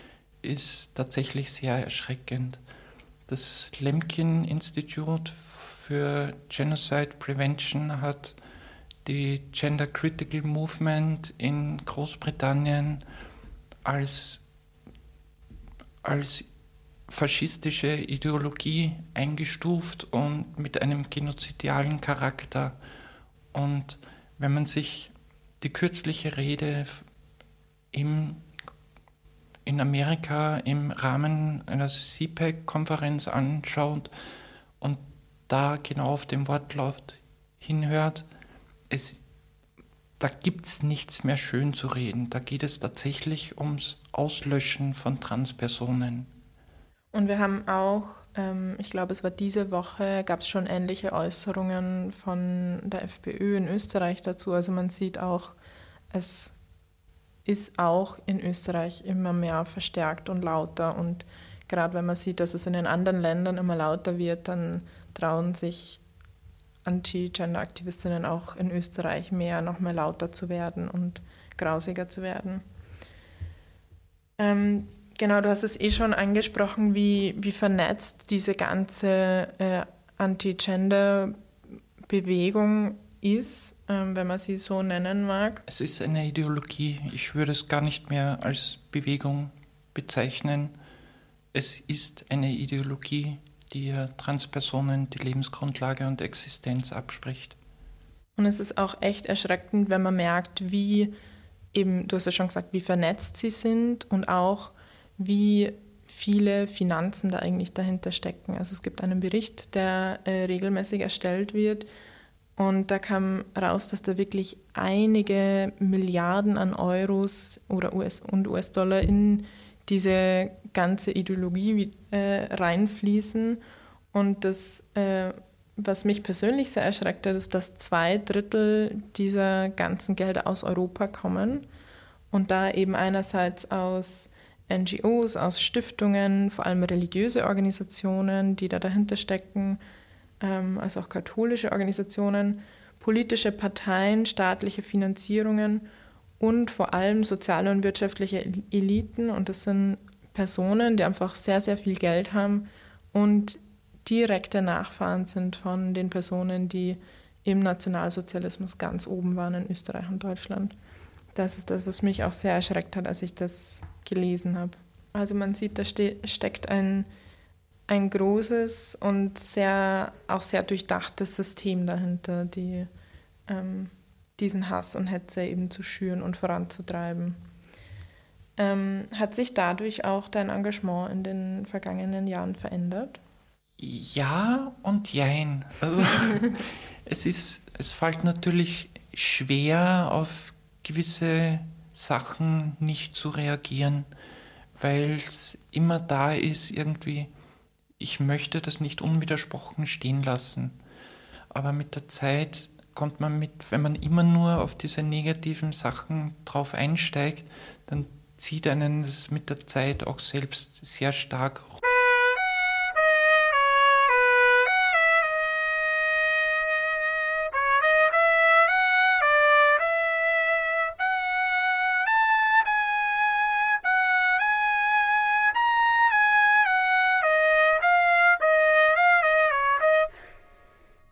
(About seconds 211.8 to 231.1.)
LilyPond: \new Staff \with { instrumentName = "trumpet" } { \time 4/4 \tempo 4 = 105 b'4 fis''4 dis''4 cis''4 | b'4 fis''8 e''8 dis''2~ | dis''2 cis''8 dis''8 e''4 | fis''4 d''4 e''2 |
fis''2 a''4 gis''4~ | gis''4 fis''4 gis''2 | ais''4 gis''4 fis''4 dis''4 | f''4 dis''4 f''8 dis''8 cis''8 dis''8 | }